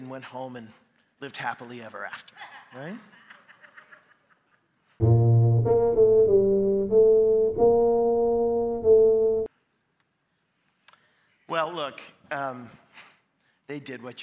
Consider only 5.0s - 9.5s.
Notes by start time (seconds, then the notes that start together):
5.00 A#2
5.65 A#3
5.95 A3
6.27 G3
6.89 A3
7.58 A#3
8.83 A3